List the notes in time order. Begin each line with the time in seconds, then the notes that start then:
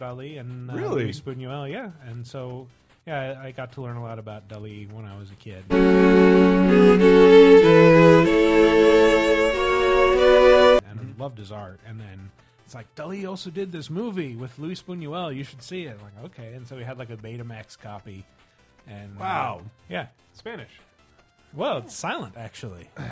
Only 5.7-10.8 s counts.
5.70 F#3 A3 C#4 F#4
6.67 B3 G#4
6.99 C#4 F#4 A4
7.28 A4
7.60 E3 E4 B4
7.93 G#4
8.24 A3 A4 C#5
9.52 A#3 F#4 C#5
10.13 B3 B4 D5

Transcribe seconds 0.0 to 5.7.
Dali and uh, Really? Luis Buñuel, yeah, and so yeah, I I got to learn a lot about Dali when I was a kid,